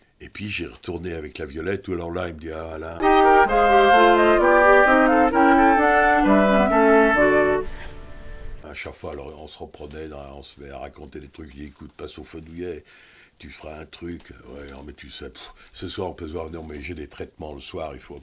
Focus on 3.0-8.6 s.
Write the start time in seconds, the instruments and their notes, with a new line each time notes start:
3.00 bassoon D#4, clarinet G4, oboe D#5, flute G5
3.23 oboe A#4
3.45 bassoon G#3, clarinet G#4, oboe C5, flute F5
3.69 clarinet G4
3.91 bassoon A3, clarinet F4
4.16 flute D#5
4.38 bassoon B3, oboe G4, flute D5
4.64 clarinet G4
4.85 bassoon C4, clarinet D#4, flute D#5
5.06 oboe A4, flute F5
5.30 bassoon C#4, clarinet E4, oboe A#4, flute G5
5.57 oboe A4
5.76 bassoon D4, clarinet D4, flute F#5
6.23 bassoon G3, oboe B4, flute E5
6.48 clarinet C#4
6.57 clarinet B3
6.68 bassoon A3, clarinet C#4, oboe A4
7.13 bassoon D3, clarinet F#4, flute D5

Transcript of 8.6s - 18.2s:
à chaque fois, alors on se reprenait, on se met à raconter des trucs, je dis, écoute, passe au fenouillet, tu feras un truc, ouais, non, mais tu sais, ce soir on peut se voir, non, mais j'ai des traitements le soir, il faut